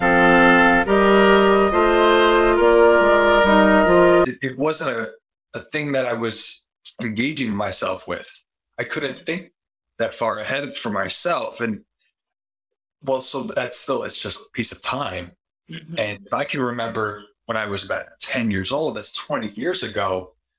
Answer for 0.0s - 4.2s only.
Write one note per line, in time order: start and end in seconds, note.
0.00 0.84 F3
0.00 0.85 C4
0.00 0.86 A4
0.00 0.86 F5
0.85 1.72 G3
0.85 1.71 G4
0.85 1.71 A#4
0.85 2.59 D#5
1.71 2.58 A3
1.71 3.42 F4
1.71 2.56 C5
2.56 2.99 A#3
2.56 4.25 A#4
2.56 3.45 D5
2.99 3.42 G#3
3.43 3.86 G3
3.43 3.85 D#4
3.43 4.25 D#5
3.85 4.25 F3
3.85 4.25 F4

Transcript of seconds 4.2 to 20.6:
It, it wasn't a, a thing that I was engaging myself with. I couldn't think that far ahead for myself. And well, so that's still, it's just a piece of time. Mm-hmm. And I can remember when I was about 10 years old, that's 20 years ago,